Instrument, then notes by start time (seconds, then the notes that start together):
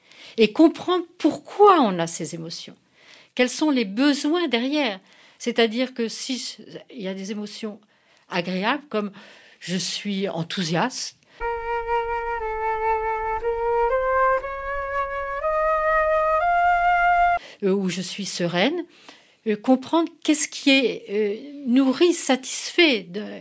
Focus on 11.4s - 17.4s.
flute
11.40 A#4
12.40 A4
13.42 A#4
13.89 C5
14.41 C#5
15.41 D#5
16.40 F5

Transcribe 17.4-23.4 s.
euh, ou je suis sereine, euh, comprendre qu'est-ce qui est euh, nourri, satisfait